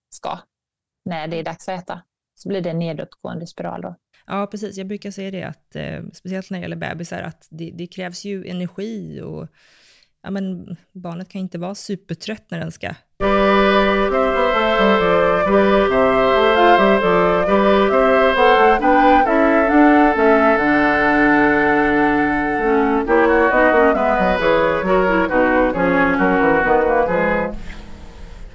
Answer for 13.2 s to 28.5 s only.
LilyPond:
<<
  \new Staff \with { instrumentName = "flute" } { \time 4/4 \tempo 4 = 134 d''2 e''2 | d''2 e''4. f''8 | e''8 d''2 e''4 fis''8~ | fis''8 g''4 e''4 fis''4 e''8~ |
e''8 fis''2.~ fis''8~ | fis''2 cis''4 dis''4 | e''8 dis''8 cis''2 b'4 | cis''4 ais'4 b'2 | }
  \new Staff \with { instrumentName = "oboe" } { \time 4/4 b'2 c''2~ | c''4 b'4 c''2~ | c''4. b'4 c''4.~ | c''8 b'4 a'2~ a'8~ |
a'1~ | a'2 g'8 fis'4. | b'2 ais'4 fis'4 | gis'4 fis'2 gis'4 | }
  \new Staff \with { instrumentName = "clarinet" } { \time 4/4 g'2. a'4~ | a'4 g'2~ g'8 f'8 | g'8 a'4 g'2 a'8~ | a'8 d'4 e'4 d'4 cis'8~ |
cis'8 d'2.~ d'8~ | d'4 cis'4 e'4 dis'8 cis'8 | b4 gis'4 fis'8 e'8 dis'4 | cis'2 b8 ais8 gis4 | }
  \new Staff \with { instrumentName = "bassoon" } { \time 4/4 g2 c'8 b8 a8 g8 | f4 g4 c4 a4 | g8 f4 g4 c'4 b8 | a8 b4 cis'4 d'4 a8~ |
a8 d2.~ d8~ | d4 a4 ais4 b8 ais8 | gis8 fis8 e4 fis4 b,4 | f4 fis8 e8 dis4 f4 | }
>>